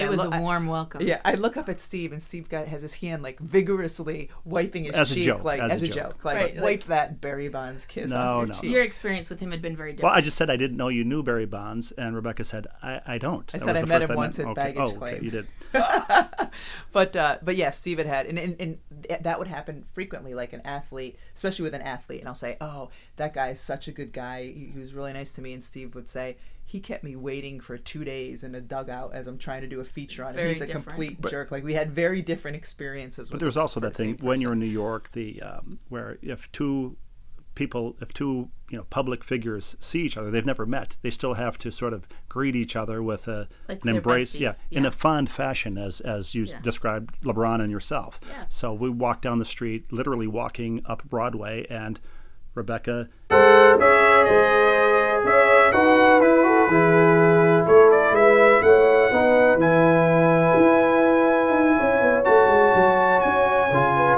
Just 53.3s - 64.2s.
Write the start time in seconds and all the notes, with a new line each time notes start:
53.30 G#3 A4 C5 F#5
53.79 C#4 G#4 C#5 E5
54.24 G#3 C5 D#5
55.24 C#4 C#5 E5
55.72 D#4 F#4 B4 F#5
56.20 E4 B4
56.43 F#4 A4
56.67 E3 E4 G#4
57.65 A3 A4 C#5
57.91 D5
58.11 G#3 B4 E5
58.61 A3 C#5 F#5
59.10 B3 D#4 B4
59.55 E3 E4 G#5
60.56 E4
61.50 D#4
61.76 C#4 C#5
62.01 B3
62.24 A3 F#4 A5
62.47 G#3
62.74 F#3
63.20 C#4 G#5
63.70 C#3 F4
63.96 B4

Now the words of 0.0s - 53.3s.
And It I was look- a I- warm welcome. Yeah, I look up at Steve, and Steve got has his hand like vigorously wiping his As a cheek, joke, like as as, a a joke. joke, like Right, wipe like- that Barry Bonds kiss No, off your no. cheek. Your experience with him had been very different. Well, I just said I didn't know you knew Barry Bonds, and Rebecca said, I, I don't. I That said I met him I once at okay. baggage oh, claim. Okay, you did. but uh, but yeah, Steve had had, and, and and that would happen frequently, like an athlete, especially with an athlete. And I'll say, oh, that guy is such a good guy. He, he was really nice to me. And Steve would say, he kept me waiting for two days in a dugout as I'm trying to do a feature on him. Very He's a different. complete jerk. Like we had very different experiences. But with there's this also that same thing when you're in New York, the um, where if two people, if two you know public figures see each other, they've never met. They still have to sort of greet each other with a, Like an embrace, yeah, besties, in a fond fashion, as as you Yeah. described LeBron and yourself. Yes. So we walked down the street, literally walking up Broadway, and Rebecca.